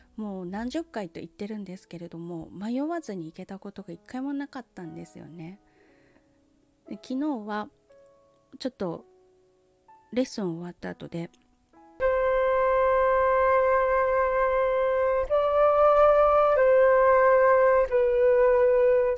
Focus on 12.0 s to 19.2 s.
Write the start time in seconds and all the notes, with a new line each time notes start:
12.00 C5
15.29 D5
16.56 C5
17.89 B4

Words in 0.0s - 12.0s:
もう何十回と言ってるんですけれども迷わずに行けたことが一回もなかったんですよね。昨日はちょっとレッスン終わった後で